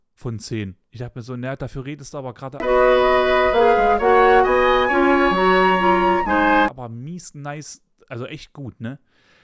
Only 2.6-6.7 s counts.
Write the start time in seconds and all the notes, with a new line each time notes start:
2.60 B3 F#4 B4 D#5
3.52 A#3 G#4 F5
3.77 G#3
3.98 A#3 F#4 C#5 F#5
4.43 B3 D#5 G#5
4.88 C#4 F4 C#5
5.30 F#3 F#4 A#5
5.78 F4
6.25 G#3 D#4 C5 G#5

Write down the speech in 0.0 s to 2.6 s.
von 10. Ich dachte mir so, naja, dafür redest du aber gerade